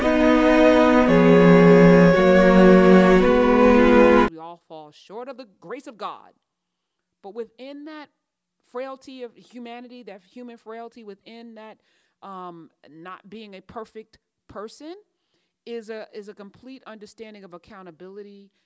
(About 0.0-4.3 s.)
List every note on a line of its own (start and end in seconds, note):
0.00 2.14 B3
0.00 1.07 B3
0.00 1.07 D#4
0.00 1.07 D#5
1.07 2.14 F3
1.07 2.13 G#4
1.07 3.21 C#5
2.13 3.23 F#3
2.13 3.21 A#3
2.13 3.74 F#4
3.21 4.28 G#3
3.21 4.28 B3
3.21 4.28 B4
3.75 4.28 F4